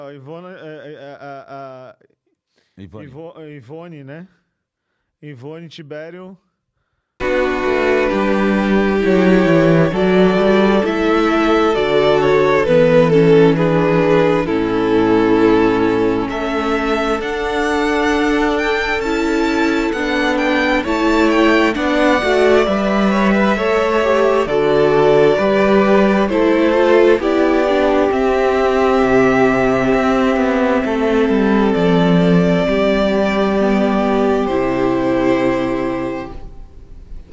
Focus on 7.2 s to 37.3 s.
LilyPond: <<
  \new Staff \with { instrumentName = "violin" } { \time 4/4 \tempo 4 = 66 b'2 cis''4 d''4 | e''4 d''8 cis''8 b'8 a'8 b'4 | a'2 e''4 fis''4~ | fis''8 g''8 a''4 fis''8 g''8 a''8 g''8 |
fis''4 e''2 d''4~ | d''4 c''4 d''4 e''4~ | e''2. d''4~ | d''2 c''2 | }
  \new Staff \with { instrumentName = "violin" } { \time 4/4 fis'4 g'2 a'4~ | a'2. gis'4 | e'2 a'2~ | a'2. cis''4 |
d''4. cis''16 b'16 cis''4 a'4 | b'4 a'4 g'2~ | g'2 a'2 | g'1 | }
  \new Staff \with { instrumentName = "viola" } { \time 4/4 d'2 e'4 fis'4 | e'4 fis'4 b8 cis'8 d'4 | cis'2. d'4~ | d'4 e'4 d'4 e'4 |
d'8 fis'8 b'4 a'8 g'8 fis'4 | g'4 e'8 f'8 e'8 d'8 c'4~ | c'1~ | c'4 b4 e'2 | }
  \new Staff \with { instrumentName = "cello" } { \time 4/4 b8 a8 g4 fis8 e8 fis8 g8 | a4 d4 e2 | a,2 a4 d'4~ | d'4 cis'4 b4 a4 |
b8 a8 g4 a4 d4 | g4 a4 b4 c'4 | c4 c'8 b8 a8 g8 f4 | g2 c2 | }
>>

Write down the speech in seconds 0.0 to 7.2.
ó, Ivone, a, é, é, a, a, Ivone. Ivone, né? Ivone Tibério